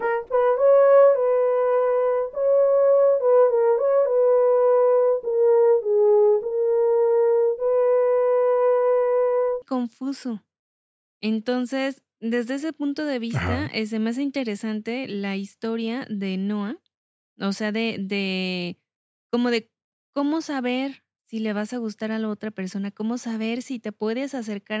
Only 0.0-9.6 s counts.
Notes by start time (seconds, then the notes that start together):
0.00 A#4
0.30 B4
0.57 C#5
1.15 B4
2.33 C#5
3.20 B4
3.49 A#4
3.78 C#5
4.05 B4
5.23 A#4
5.82 G#4
6.42 A#4
7.58 B4